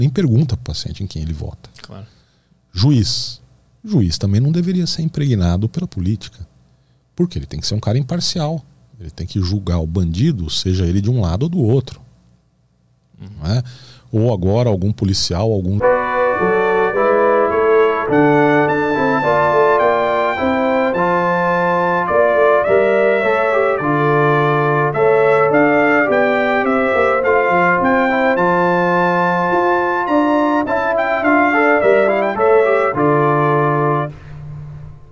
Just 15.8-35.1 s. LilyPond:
<<
  \new Staff \with { instrumentName = "trumpet" } { \time 4/4 \tempo 4 = 105 d''2. cis''4 | fis''4 a''2 g''4~ | g''4 a''2 d''4 | e''2 d''2 |
e''4 f''4 g''4 e''4 | f''4 g''4 a''2~ | a''4 ais''4 a''8 g''8 f''4 | e''8 f''16 g''16 e''4 d''2 | }
  \new Staff \with { instrumentName = "horn" } { \time 4/4 b'4 a'4 b'4 a'4~ | a'2 d''2 | c''2. d''4~ | d''4 cis''4 a'2 |
cis''4 d''2 c''4~ | c''1~ | c''4 d''4 e''4. d''8~ | d''4 cis''4 a'2 | }
  \new Staff \with { instrumentName = "trombone" } { \time 4/4 fis'2 e'2 | d'4. e'8 f'2 | e'4 f'2. | ais'4 a'8 g'8 f'2 |
a'2 g'2 | f'4. e'8 f'2~ | f'2 e'4 f'8 a'8 | ais'8 e'8 a'8 g'8 f'2 | }
  \new Staff \with { instrumentName = "tuba" } { \time 4/4 b4 fis4 gis4 a4 | d4 d'8 c'8 ais8 a8 ais4 | c'4 f2 ais8 a8 | g4 a4 d2 |
a4 d'4 b4 c'8 ais8 | a8 f8 c'4 f2 | f'4 d'4 cis'4 d'4 | g4 a4 d2 | }
>>